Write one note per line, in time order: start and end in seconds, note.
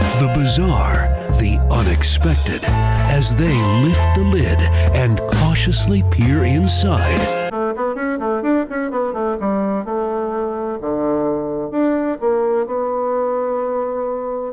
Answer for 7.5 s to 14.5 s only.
7.50 7.74 A3
7.76 7.95 B3
7.95 8.18 C#4
8.19 8.42 A3
8.42 8.65 D4
8.69 8.91 C#4
8.91 9.13 B3
9.13 9.36 A3
9.39 9.85 G3
9.85 10.78 A3
10.80 11.70 D3
11.70 12.17 D4
12.20 12.66 A#3
12.66 14.53 B3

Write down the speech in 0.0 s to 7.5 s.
the bizarre, the unexpected as they lift the lid and cautiously peer inside